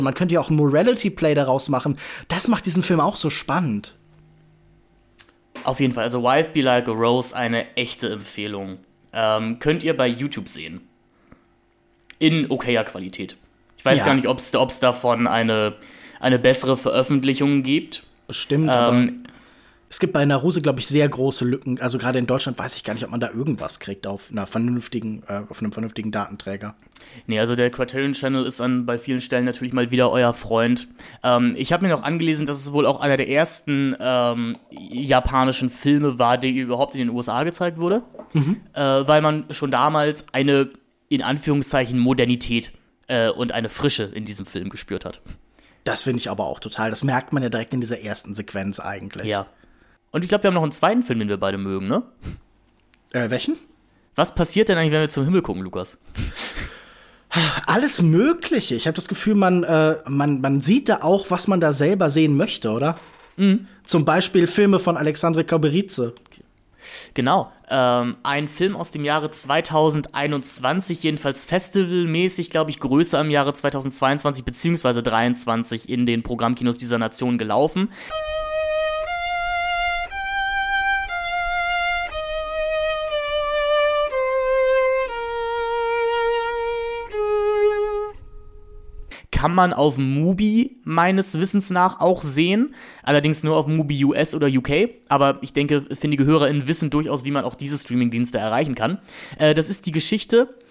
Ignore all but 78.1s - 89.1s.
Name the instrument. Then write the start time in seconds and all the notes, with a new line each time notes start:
violin
78.10 D#5
79.06 F5
80.10 G5
81.08 F5
82.11 D#5
83.09 D5
84.10 C5
85.07 A#4
87.11 G#4